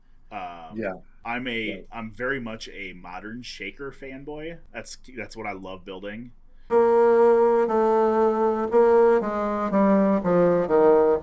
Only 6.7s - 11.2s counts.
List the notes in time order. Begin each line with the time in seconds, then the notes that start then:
6.70 A#3
7.67 A3
8.70 A#3
9.20 G#3
9.70 G3
10.23 F3
10.67 D#3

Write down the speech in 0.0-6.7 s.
Um, yeah, I'm a am very much a modern shaker fanboy. That's that's what I love building.